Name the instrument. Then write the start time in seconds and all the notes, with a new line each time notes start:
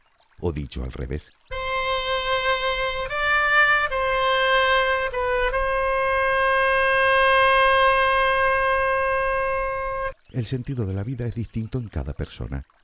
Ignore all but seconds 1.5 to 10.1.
oboe
1.51 C5
3.09 D5
3.90 C5
5.12 B4
5.52 C5